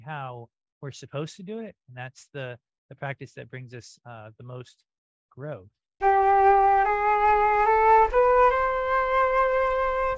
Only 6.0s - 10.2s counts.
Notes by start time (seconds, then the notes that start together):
6.01 G4
6.84 G#4
7.66 A4
8.12 B4
8.50 C5